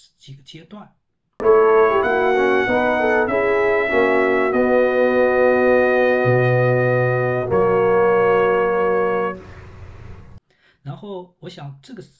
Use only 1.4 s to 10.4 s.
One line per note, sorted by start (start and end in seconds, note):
1.40 2.03 A3
1.40 2.34 E4
1.40 1.90 A4
1.40 2.02 C#5
1.90 2.05 G4
2.02 2.66 A#3
2.02 2.68 F#4
2.02 3.27 F#5
2.36 2.66 C#4
2.66 3.27 B3
2.66 3.29 D#4
2.66 3.00 B4
3.00 3.30 A4
3.27 3.90 C#4
3.27 3.88 E4
3.27 3.89 G#4
3.27 4.52 E5
3.88 4.52 A#3
3.88 4.51 C#4
3.88 9.36 F#4
4.52 6.24 B3
4.52 7.46 B3
4.52 7.49 D#5
6.24 7.49 B2
7.46 9.38 F#3
7.46 9.34 A#3
7.46 9.38 C#5